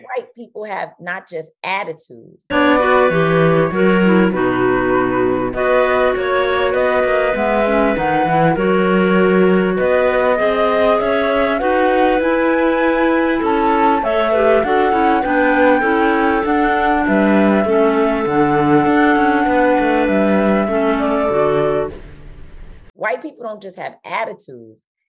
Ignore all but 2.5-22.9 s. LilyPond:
<<
  \new Staff \with { instrumentName = "flute" } { \time 4/4 \tempo 4 = 99 d''4 cis''2 b'4~ | b'4 dis''4 cis''4 dis''4 | e''4 fis''4 cis''2 | dis''2 e''4 fis''4 |
gis''2 a''4 e''4 | fis''4 g''2 fis''4 | e''2 fis''2~ | fis''4 e''4. d''4. | }
  \new Staff \with { instrumentName = "clarinet" } { \time 4/4 cis''8 b'4. ais'4 fis'4~ | fis'4 b'4 cis''4 b'4~ | b'2 ais'2 | b'4 dis''4 cis''4 b'4~ |
b'2 a'4 cis''8 b'8 | a'4 b'4 a'2 | b'4 a'2. | b'2 a'2 | }
  \new Staff \with { instrumentName = "clarinet" } { \time 4/4 d'8 fis'8 g'4 fis'8 e'8 dis'4~ | dis'4 fis'2. | b8 cis'8 dis'8 e'8 fis'2~ | fis'4 gis'2 fis'4 |
e'2. a'8 g'8 | fis'8 e'8 d'4 e'4 d'4~ | d'4 cis'4 d'2~ | d'2 cis'4 fis'4 | }
  \new Staff \with { instrumentName = "cello" } { \time 4/4 b4 e4 fis4 b,4~ | b,4 b4 ais4 b8 ais8 | gis4 dis8 e8 fis2 | b4 c'4 cis'4 dis'4 |
e'2 cis'4 a4 | d'8 cis'8 b4 cis'4 d'4 | g4 a4 d4 d'8 cis'8 | b8 a8 g4 a4 d4 | }
>>